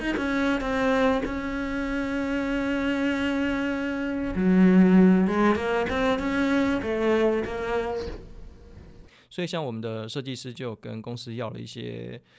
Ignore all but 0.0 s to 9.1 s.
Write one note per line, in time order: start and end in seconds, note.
0.00 0.15 D#4
0.17 0.60 C#4
0.60 1.22 C4
1.25 4.34 C#4
4.35 5.27 F#3
5.27 5.55 G#3
5.55 5.86 A#3
5.89 6.19 C4
6.19 6.81 C#4
6.82 7.44 A3
7.45 8.06 A#3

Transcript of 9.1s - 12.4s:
所以像我们的设计师就跟公司要了一些